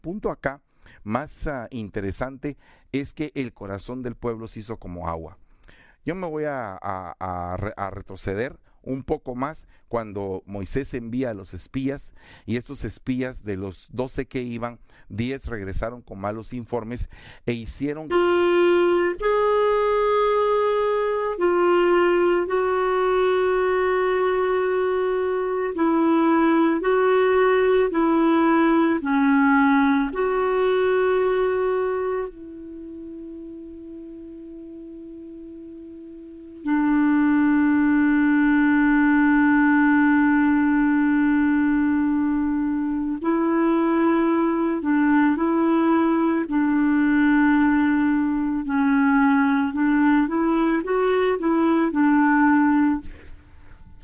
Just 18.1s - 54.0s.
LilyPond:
\new Staff \with { instrumentName = "clarinet" } { \time 4/4 \tempo 4 = 55 f'4 gis'2 f'4 | fis'2. e'4 | fis'4 e'4 cis'4 fis'4~ | fis'4 e'2.~ |
e'4 d'2.~ | d'2. e'4~ | e'8 d'8 e'4 d'2 | cis'4 d'8 e'8 fis'8 e'8 d'4 | }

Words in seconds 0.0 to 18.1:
punto acá más uh, interesante es que el corazón del pueblo se hizo como agua. Yo me voy a retroceder un poco más cuando Moisés envía a los espías y estos espías de los doce que iban, diez regresaron con malos informes e hicieron